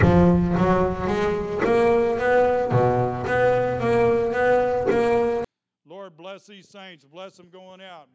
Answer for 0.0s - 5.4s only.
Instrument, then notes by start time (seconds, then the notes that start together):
double bass
0.01 F3
0.57 F#3
1.07 G#3
1.64 A#3
2.18 B3
2.71 B2
3.27 B3
3.80 A#3
4.32 B3
4.90 A#3